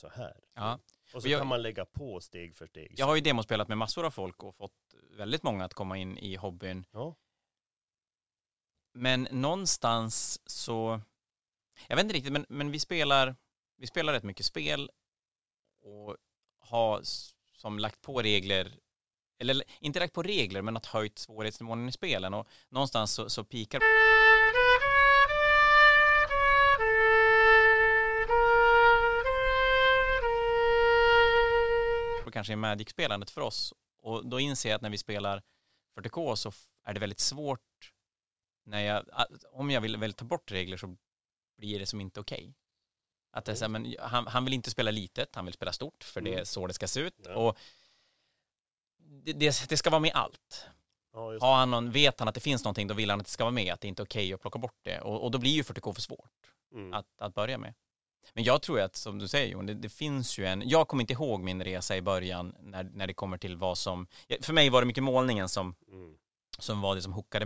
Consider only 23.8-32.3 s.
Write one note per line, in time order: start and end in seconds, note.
23.80 24.53 A4
24.53 24.78 B4
24.80 25.28 C#5
25.28 26.27 D5
26.29 26.78 C#5
26.78 28.27 A4
28.28 29.24 A#4
29.24 30.21 C5
30.21 32.20 A#4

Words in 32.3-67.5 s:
det kanske i Magic-spelandet för oss och då inser jag att när vi spelar 40K så är det väldigt svårt när jag, om jag vill väl ta bort regler så blir det som inte okej. Att det är så här, men han, han vill inte spela litet, han vill spela stort, för det är Mm. så det ska se ut. Ja. Och det, det, ska vara med allt. Ja, Har han någon, vet han att det finns någonting, då vill han att det ska vara med, att det inte är okej att plocka bort det. Och, och då blir ju 40K för svårt mm. att, att börja med. Men jag tror att, som du säger Jon, det, det finns ju en, jag kommer inte ihåg min resa i början när, när det kommer till vad som, för mig var det mycket målningen som, Mm. som var det som hookade